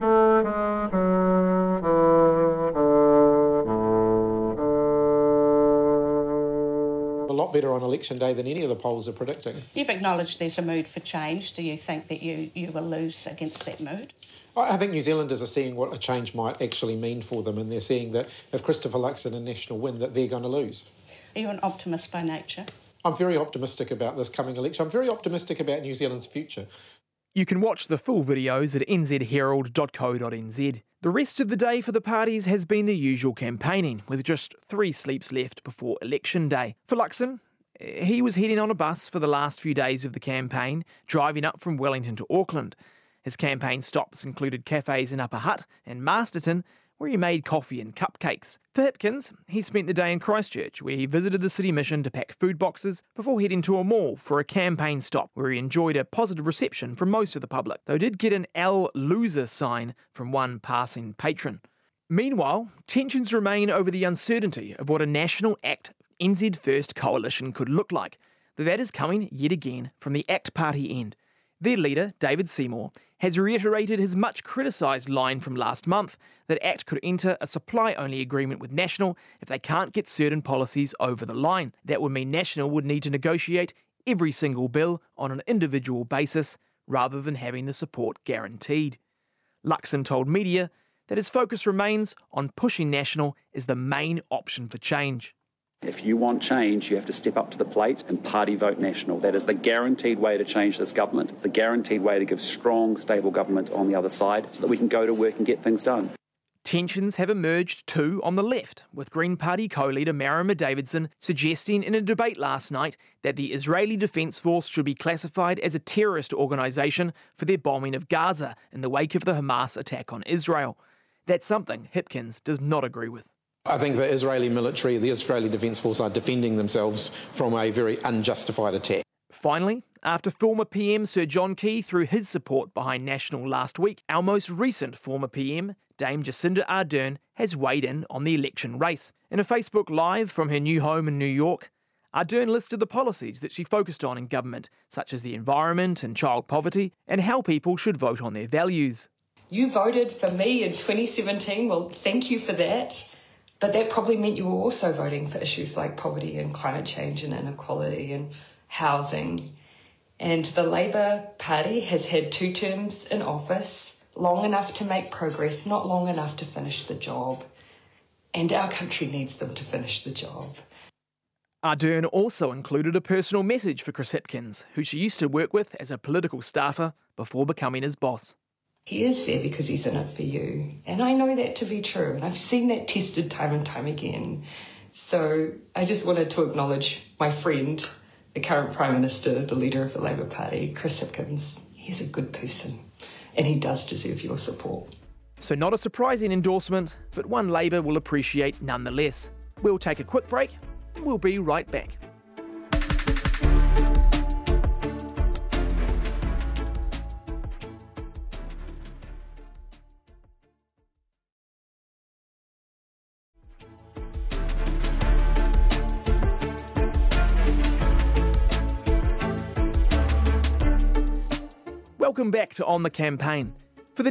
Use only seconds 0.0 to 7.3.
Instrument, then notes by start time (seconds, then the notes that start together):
bassoon
0.00 A3
0.43 G#3
0.91 F#3
1.81 E3
2.73 D3
3.64 A2
4.56 D3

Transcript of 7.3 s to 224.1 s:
a lot better on election day than any of the polls are predicting. You've acknowledged there's a mood for change. Do you think that you, you will lose against that mood? I I think New Zealanders are seeing what a change might actually mean for them, and they're seeing that if Christopher Luxon and National win, that they're going to lose. Are you an optimist by nature? I'm very optimistic about this coming election. I'm very optimistic about New Zealand's future. You can watch the full videos at nzherald.co.nz. The rest of the day for the parties has been the usual campaigning, with just three sleeps left before election day. For Luxon, eh, he was heading on a bus for the last few days of the campaign, driving up from Wellington to Auckland. His campaign stops included cafes in Upper Hutt and Masterton, where he made coffee and cupcakes. For Hipkins, he spent the day in Christchurch, where he visited the city mission to pack food boxes before heading to a mall for a campaign stop, where he enjoyed a positive reception from most of the public, though did get an L loser sign from one passing patron. Meanwhile, tensions remain over the uncertainty of what a National ACT NZ First coalition could look like, though that is coming yet again from the ACT Party end. Their leader, David Seymour, has reiterated his much criticised line from last month that ACT could enter a supply only agreement with National if they can't get certain policies over the line. That would mean National would need to negotiate every single bill on an individual basis rather than having the support guaranteed. Luxon told media that his focus remains on pushing National as the main option for change. If you want change, you have to step up to the plate and party vote national. That is the guaranteed way to change this government. It's the guaranteed way to give strong, stable government on the other side so that we can go to work and get things done. Tensions have emerged too on the left, with Green Party co leader Marama Davidson suggesting in a debate last night that the Israeli Defence Force should be classified as a terrorist organisation for their bombing of Gaza in the wake of the Hamas attack on Israel. That's something Hipkins does not agree with. I think the Israeli military, the Israeli Defence Force, are defending themselves from a very unjustified attack. Finally, after former PM Sir John Key threw his support behind National last week, our most recent former PM, Dame Jacinda Ardern, has weighed in on the election race. In a Facebook Live from her new home in New York, Ardern listed the policies that she focused on in government, such as the environment and child poverty, and how people should vote on their values. You voted for me in 2017. Well, thank you for that. But that probably meant you were also voting for issues like poverty and climate change and inequality and housing. And the Labour Party has had two terms in office, long enough to make progress, not long enough to finish the job. And our country needs them to finish the job. Ardern also included a personal message for Chris Hipkins, who she used to work with as a political staffer before becoming his boss. He is there because he's in it for you. And I know that to be true. And I've seen that tested time and time again. So I just wanted to acknowledge my friend the current Prime Minister, the leader of the Labour Party, Chris Hipkins, he's a good person and he does deserve your support. So, not a surprising endorsement, but one Labour will appreciate nonetheless. We'll take a quick break and we'll be right back. Welcome back to On the Campaign. For the